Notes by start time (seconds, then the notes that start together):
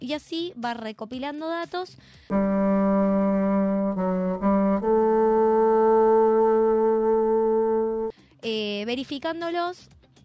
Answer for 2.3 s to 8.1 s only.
2.30 G3
3.95 F#3
4.40 G3
4.80 A3